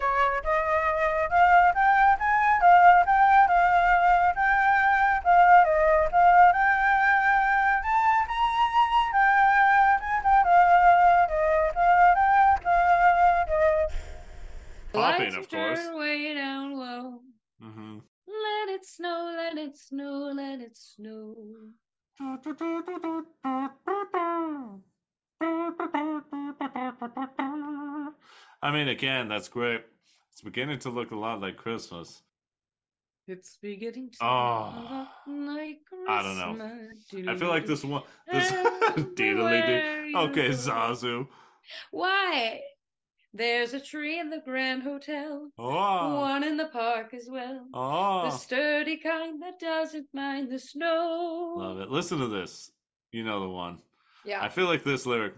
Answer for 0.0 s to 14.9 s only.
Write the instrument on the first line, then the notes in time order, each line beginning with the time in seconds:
flute
0.00 C#5
0.43 D#5
1.29 F5
1.74 G5
2.19 G#5
2.60 F5
3.06 G5
3.47 F5
4.35 G5
5.24 F5
5.64 D#5
6.11 F5
6.52 G5
7.82 A5
8.27 A#5
9.12 G5
9.99 G#5
10.23 G5
10.44 F5
11.28 D#5
11.75 F5
12.15 G5
12.64 F5
13.47 D#5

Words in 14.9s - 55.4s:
popping, of course. way down low. hmm Let it snow, let it snow, let it snow. I mean, again, that's great. It's beginning to look a lot like Christmas. It's beginning to Oh. like I don't know. I feel like this one, this Everywhere deedly you Okay. Zazu. Why? There's a tree in the Grand Hotel, Oh, one in the park as well. The oh, sturdy kind that doesn't mind the snow. love it. Listen to this. You know the one. Yeah. I feel like this lyric